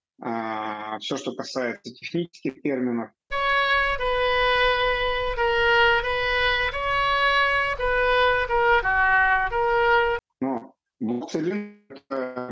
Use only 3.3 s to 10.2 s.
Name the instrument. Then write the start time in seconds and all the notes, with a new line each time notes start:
oboe
3.30 C#5
3.99 B4
5.37 A#4
6.02 B4
6.72 C#5
7.78 B4
8.48 A#4
8.83 F#4
9.50 A#4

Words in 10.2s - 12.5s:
но блок-цилиндр– это.